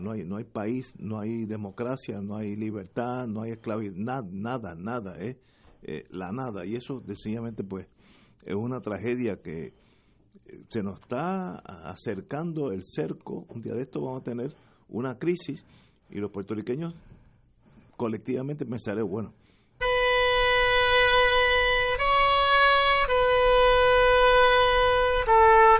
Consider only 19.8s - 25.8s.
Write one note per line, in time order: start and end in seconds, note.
19.80 21.98 B4
21.98 23.07 C#5
23.07 25.25 B4
25.26 25.80 A4